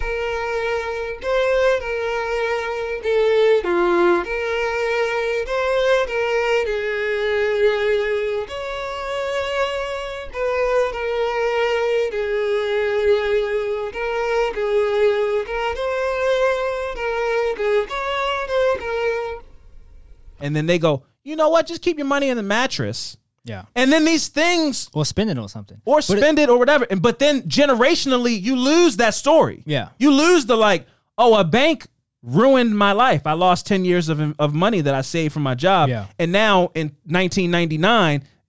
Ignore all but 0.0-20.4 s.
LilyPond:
\new Staff \with { instrumentName = "violin" } { \time 4/4 \tempo 4 = 99 ais'2 c''4 ais'4~ | ais'4 a'4 f'4 ais'4~ | ais'4 c''4 ais'4 gis'4~ | gis'2 cis''2~ |
cis''4 b'4 ais'2 | gis'2. ais'4 | gis'4. ais'8 c''2 | ais'4 gis'8 cis''4 c''8 ais'4 | }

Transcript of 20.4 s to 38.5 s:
and then they go you know what just keep your money in the mattress Yeah. and then these things Or spend it on something. or But it- spend it, or whatever. And but then generationally, you lose that story. Yeah. you lose the like, oh, a bank ruined my life. I lost ten years of of money that I saved from my job. Yeah. and now in 1999,